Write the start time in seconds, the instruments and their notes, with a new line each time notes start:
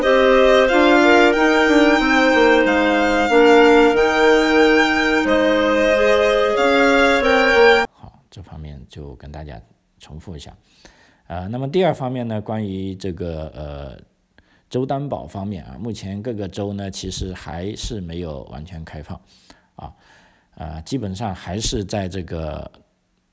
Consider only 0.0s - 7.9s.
0.00 bassoon C4, clarinet G4 C5, violin D#5
0.68 bassoon D4, clarinet F4, violin F5
1.03 clarinet A#4
1.32 clarinet D#4, bassoon D#4, violin G5
1.67 bassoon D4
1.99 bassoon C4, clarinet C5
2.34 bassoon A#3
2.65 bassoon G#3, violin F5
3.29 bassoon A#3, clarinet D4 A#4
3.92 bassoon D#3, clarinet D#4, violin G5
5.24 bassoon G#3, clarinet C5, violin D#5
5.94 clarinet G#4
6.53 bassoon C#4, clarinet C#5, violin F5
7.20 bassoon C4, clarinet A#4, violin G5
7.54 bassoon A#3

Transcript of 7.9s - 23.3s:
好，这方面就跟大家重复一下。呃，那么第二方面呢，关于这个呃。州担保方面啊，目前各个州呢其实还是没有完全开放，啊，啊，基本上还是在这个